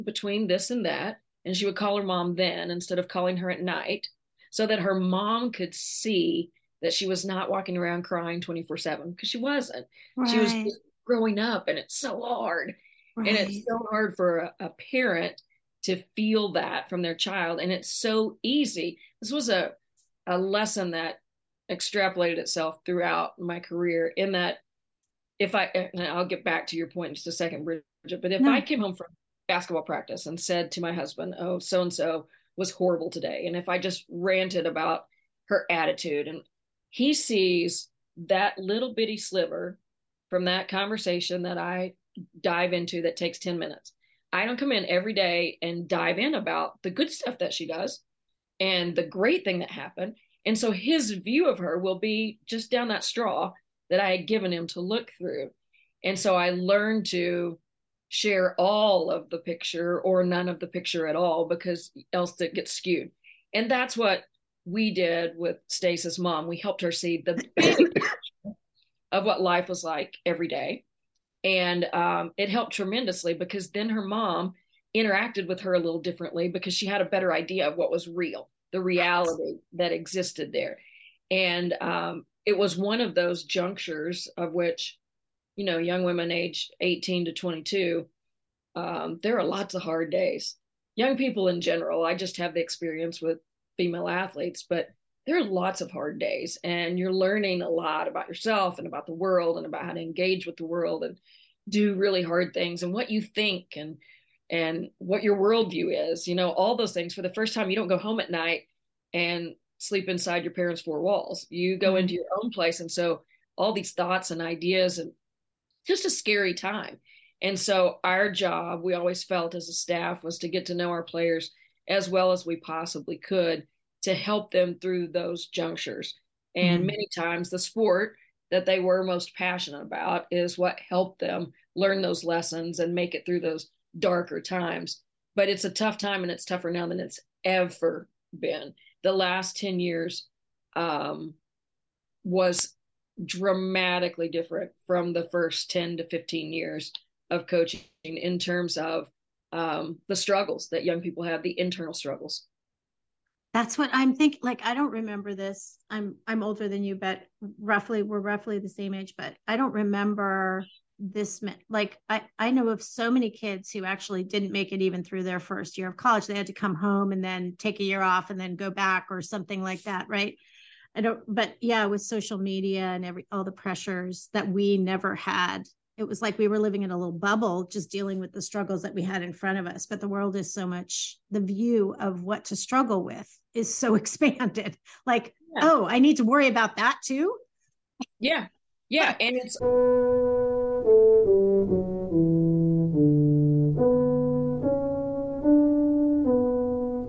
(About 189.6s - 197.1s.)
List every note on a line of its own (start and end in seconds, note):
189.60 190.84 B3
190.84 191.25 A3
191.25 191.66 G3
191.69 192.10 F#3
192.10 192.92 E3
192.92 193.76 D3
193.77 194.61 B3
194.62 195.42 C#4
195.42 196.24 D4
196.24 197.08 B3